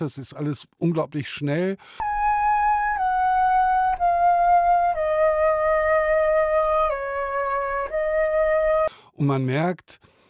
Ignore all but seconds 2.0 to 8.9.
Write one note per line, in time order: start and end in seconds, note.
2.00 2.97 G#5
2.97 3.95 F#5
3.98 4.95 F5
4.95 6.90 D#5
6.90 7.88 C#5
7.90 8.88 D#5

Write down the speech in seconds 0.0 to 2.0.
Es ist alles unglaublich schnell